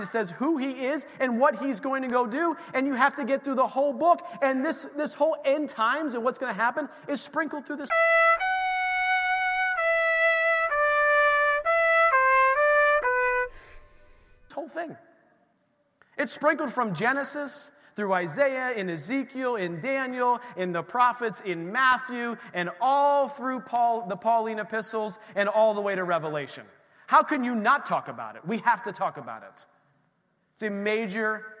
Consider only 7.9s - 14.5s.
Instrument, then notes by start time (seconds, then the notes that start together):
trumpet
7.90 E5
8.39 F#5
9.76 E5
10.69 D5
11.65 E5
12.11 C5
12.55 D5
13.02 B4